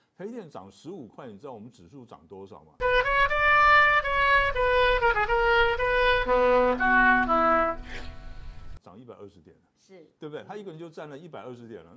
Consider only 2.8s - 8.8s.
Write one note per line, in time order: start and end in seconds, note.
2.80 3.04 B4
3.04 3.28 C#5
3.28 4.03 D5
4.03 4.52 C#5
4.54 5.01 B4
5.01 5.13 A#4
5.14 5.27 G#4
5.27 5.77 A#4
5.78 6.26 B4
6.26 6.75 B3
6.79 7.26 F#4
7.26 7.76 E4